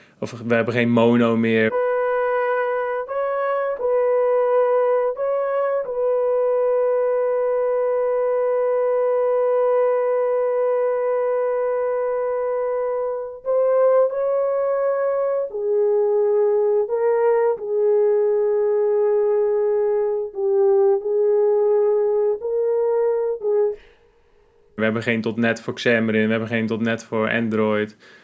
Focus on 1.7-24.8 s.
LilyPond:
\new Staff \with { instrumentName = "horn" } { \time 4/4 \tempo 4 = 87 b'2 cis''4 b'4~ | b'4 cis''4 b'2~ | b'1~ | b'1~ |
b'4 c''4 cis''2 | gis'2 ais'4 gis'4~ | gis'2. g'4 | gis'2 ais'4. gis'8 | }